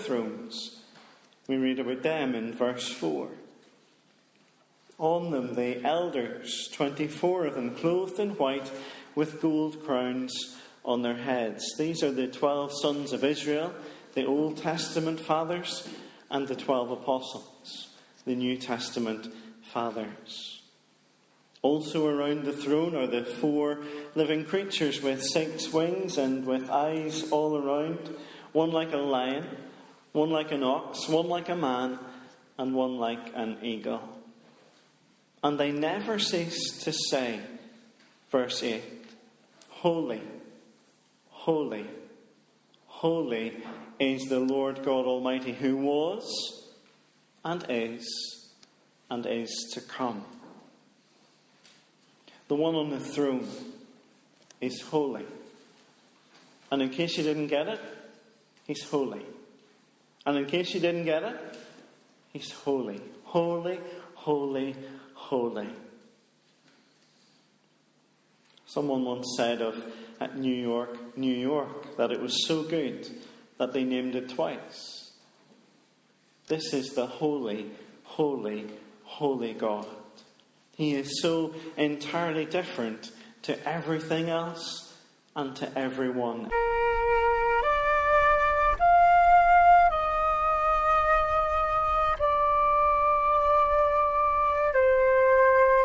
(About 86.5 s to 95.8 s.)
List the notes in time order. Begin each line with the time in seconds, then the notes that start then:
86.51 A#4
87.62 D5
88.79 F5
89.90 D#5
92.19 D5
94.73 C5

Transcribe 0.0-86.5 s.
thrones. We read about them in verse 4. On them the elders, 24 of them, clothed in white, with gold crowns on their heads. These are the 12 sons of Israel, the Old Testament fathers, and the 12 apostles the New Testament fathers. Also around the throne are the four living creatures with six wings and with eyes all around, one like a lion, one like an ox, one like a man, and one like an eagle. And they never cease to say, verse 8, Holy, holy, holy is the Lord God Almighty, who was, and is, and is to come. The one on the throne is holy. And in case you didn't get it, he's holy. And in case you didn't get it, he's holy. Holy, holy, holy. Someone once said of at New York, New York, that it was so good that they named it twice. This is the holy, holy, holy God. He is so entirely different to everything else and to everyone